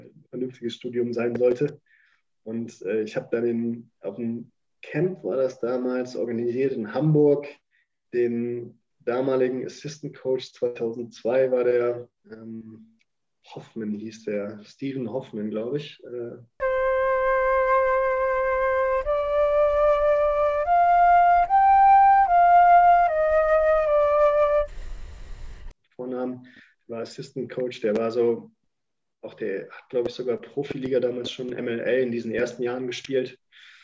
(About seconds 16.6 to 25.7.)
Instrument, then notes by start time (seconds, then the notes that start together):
flute
16.60 C5
19.04 D5
20.64 F5
21.46 G5
22.26 F5
23.08 D#5
23.86 D5